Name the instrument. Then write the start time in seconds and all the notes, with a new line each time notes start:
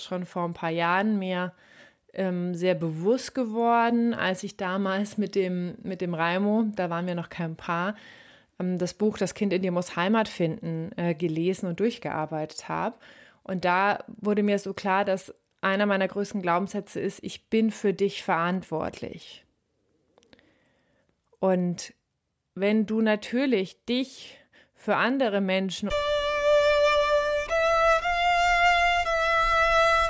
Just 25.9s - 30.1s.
violin
25.90 D5
27.49 E5
28.01 F5
29.05 E5